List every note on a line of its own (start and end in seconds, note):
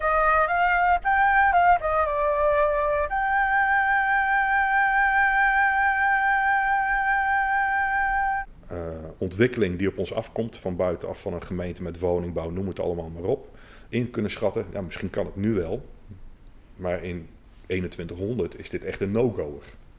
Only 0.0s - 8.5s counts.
0.00 0.47 D#5
0.47 0.98 F5
1.03 1.52 G5
1.52 1.78 F5
1.80 2.06 D#5
2.06 3.08 D5
3.09 8.45 G5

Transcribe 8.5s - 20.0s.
eh, ontwikkeling die op ons afkomt, van buitenaf van een gemeente met woningbouw, noem het allemaal maar op, in kunnen schatten. Ja, misschien kan het nu wel, maar in 2100 is dit echt een no-goer.